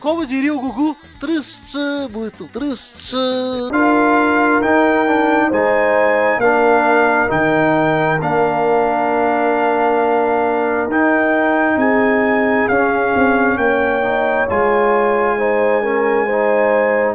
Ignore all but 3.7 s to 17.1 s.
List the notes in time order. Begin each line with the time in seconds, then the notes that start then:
3.70 D4 F4 A#4 F5
4.60 D#4 G5
5.07 D4
5.48 G#3 D#4 C5 G#5
6.37 A#3 A#4 F5
6.43 D4
7.28 D#3 D#4 G5
8.21 A#3 D4 F5
10.87 D#4 G5
11.76 C4 G#4 G#5
12.68 C#4 F5
13.15 C4
13.56 A#3 C#5 G5
14.02 D#4
14.49 G#3 F4 G#5
15.37 D#4 C5
15.82 C#4 A#4
16.26 D#4 C5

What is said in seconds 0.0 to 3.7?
Como diria o Gugu, triste, muito triste.